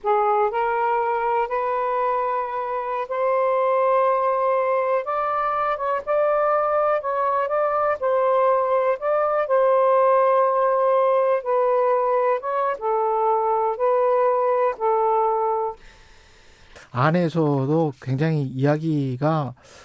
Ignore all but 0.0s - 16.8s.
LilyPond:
\new Staff \with { instrumentName = "saxophone" } { \time 4/4 \tempo 4 = 122 gis'4 ais'2 b'4~ | b'2~ b'16 c''4.~ c''16~ | c''2~ c''16 d''4. cis''16~ | cis''16 d''2 cis''4 d''8.~ |
d''16 c''2 d''4 c''8.~ | c''2.~ c''16 b'8.~ | b'4~ b'16 cis''8. a'2 | b'2 a'2 | }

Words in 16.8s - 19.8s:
안에서도 굉장히 이야기가